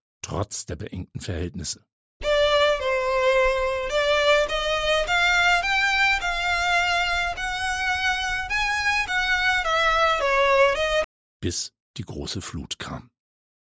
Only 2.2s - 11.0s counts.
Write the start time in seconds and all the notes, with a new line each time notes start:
2.23 D5
2.79 C5
3.89 D5
4.49 D#5
5.07 F5
5.62 G5
6.20 F5
7.36 F#5
8.49 G#5
9.07 F#5
9.64 E5
10.20 C#5
10.75 D#5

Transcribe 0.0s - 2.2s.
trotz der beengten Verhältnisse.